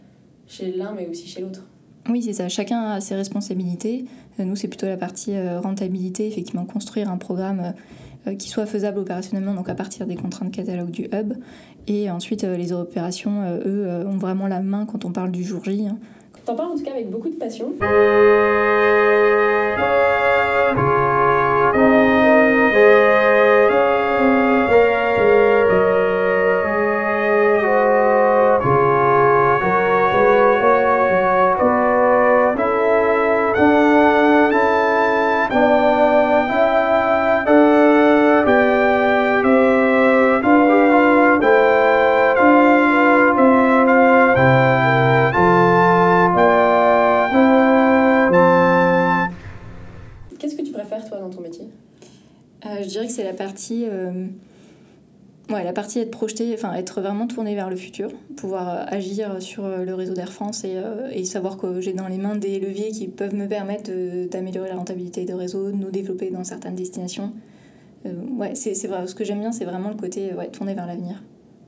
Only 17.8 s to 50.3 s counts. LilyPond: <<
  \new Staff \with { instrumentName = "trumpet" } { \time 4/4 \tempo 4 = 61 dis''2 f''4 cis''4 | dis''2 f''2 | dis''2. cis''4~ | cis''2 d''4 e''4 |
fis''4 a''4 g''2 | fis''4 g''4 e''4 f''4 | g''4 f''4 e''8 f''8 g''4 | a''4 g''2 a''4 | }
  \new Staff \with { instrumentName = "horn" } { \time 4/4 c''2 cis''4 gis'4~ | gis'8 ais'8 c''4 cis''2~ | cis''2 c''4 gis'4 | ais'8 b'8 cis''4 b'4 a'4~ |
a'2 d''4 e''4 | d''2 c''4 b'4 | c''4. b'8 c''4. ais'8 | a'4 d''4 c''2 | }
  \new Staff \with { instrumentName = "trombone" } { \time 4/4 gis'2. f'4 | dis'4 gis'2 ais'4~ | ais'4 gis'4 fis'4 f'4 | fis'2. e'4 |
d'4 e'4 d'4 e'4 | a'4 g'2 f'16 g'16 f'8 | e'4 f'2 e'4 | f'2 e'4 c'4 | }
  \new Staff \with { instrumentName = "tuba" } { \time 4/4 gis2 cis'4 cis4 | c'4 gis4 cis'8 c'8 ais8 gis8 | fis4 gis2 cis4 | fis8 gis8 ais8 fis8 b4 cis'4 |
d'4 cis'4 b4 cis'4 | d'4 b4 c'4 d'4 | a4 d'4 c'4 c4 | f4 ais4 c'4 f4 | }
>>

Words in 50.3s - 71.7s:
Qu'est-ce que tu préfères, toi, dans ton métier? Je dirais que c'est la partie... Ouais, la partie être projeté, enfin être vraiment tourné vers le futur, pouvoir agir sur le réseau d'Air France et, et, savoir que j'ai dans les mains des leviers qui peuvent me permettre d'améliorer la rentabilité de réseau, de nous développer dans certaines destinations euh, ouais, c'est vrai. Ce que j'aime bien, c'est vraiment le côté ouais, tourné vers l'avenir.